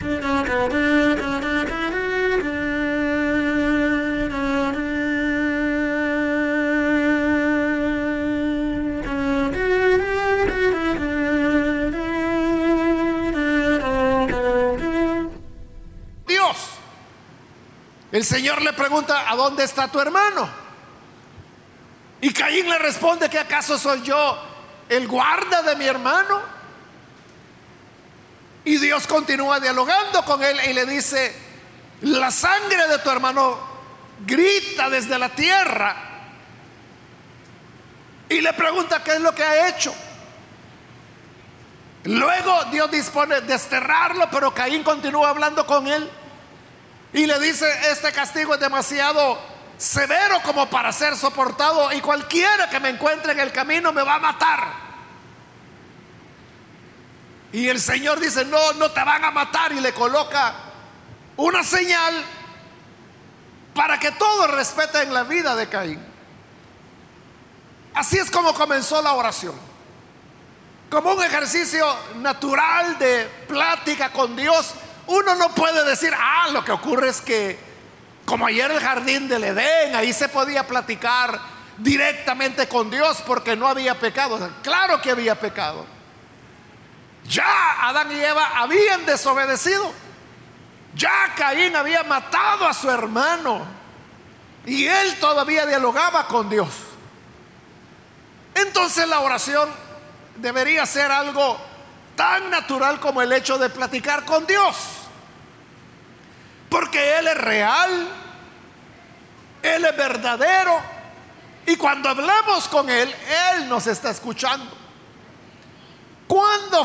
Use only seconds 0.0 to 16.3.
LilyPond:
\new Staff \with { instrumentName = "cello" } { \time 4/4 \tempo 4 = 126 d'8 cis'8 b8 d'4 cis'8 d'8 e'8 | fis'4 d'2.~ | d'4 cis'4 d'2~ | d'1~ |
d'2. cis'4 | fis'4 g'4 fis'8 e'8 d'4~ | d'4 e'2. | d'4 c'4 b4 e'4 | }